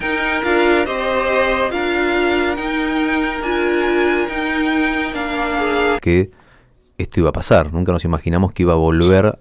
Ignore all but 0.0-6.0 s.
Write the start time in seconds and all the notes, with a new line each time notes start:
0.00 D#4 A#4 G5
0.43 D4 F4 F5
0.85 C4 G4 C5 D#5
1.70 D4 F4 A#4 F5
2.56 D#4 G5
3.41 D4 F4 G#5
4.28 D#4 G5
5.13 A#3 D4 F5
5.58 G#4